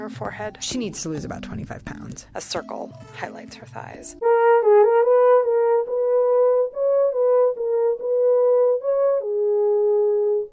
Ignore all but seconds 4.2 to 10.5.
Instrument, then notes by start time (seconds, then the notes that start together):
horn
4.21 A#4
4.63 G#4
4.83 A#4
5.02 B4
5.43 A#4
5.87 B4
6.73 C#5
7.12 B4
7.56 A#4
7.99 B4
8.80 C#5
9.20 G#4